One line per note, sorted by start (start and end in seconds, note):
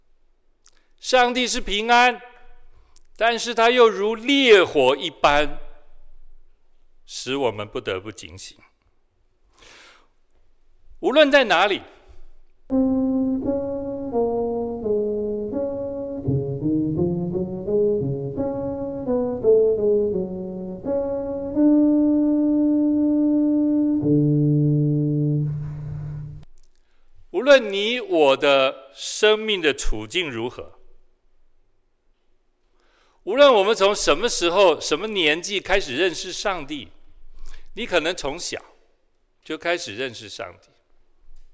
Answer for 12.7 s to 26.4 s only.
12.70 13.41 C4
13.44 14.11 C#4
14.11 14.82 A#3
14.82 15.51 G#3
15.51 16.22 C#4
16.26 16.60 C#3
16.60 16.96 D#3
16.96 17.32 F3
17.33 17.66 F#3
17.66 18.00 G#3
18.00 18.36 C#3
18.36 19.06 C#4
19.06 19.41 B3
19.42 19.77 A3
19.77 20.12 G#3
20.12 20.82 F#3
20.84 21.54 C#4
21.54 24.01 D4
24.02 25.43 D3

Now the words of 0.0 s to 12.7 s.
上帝是平安，但是他又如烈火一般。使我们不得不警醒。无论在哪里，